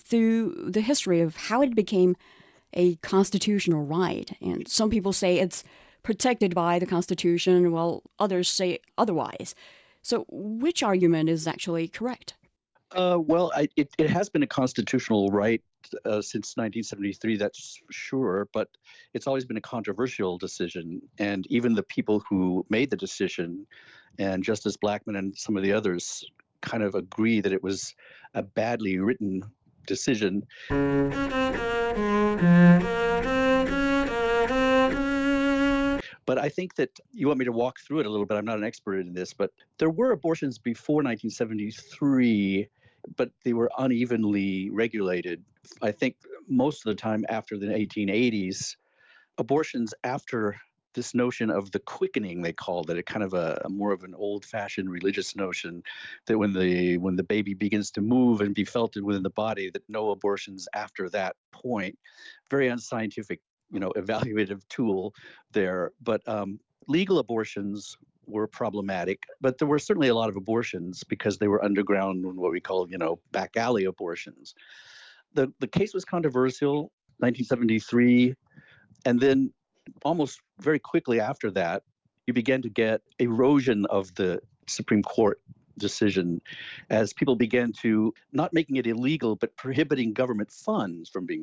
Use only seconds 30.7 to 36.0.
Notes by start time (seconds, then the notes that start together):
30.70 C#3
31.13 C#4
31.30 C4
31.56 A#3
31.95 G#3
32.40 F3
32.81 A#3
33.24 C4
33.69 C#4
34.07 A#3
34.49 C4
34.92 C#4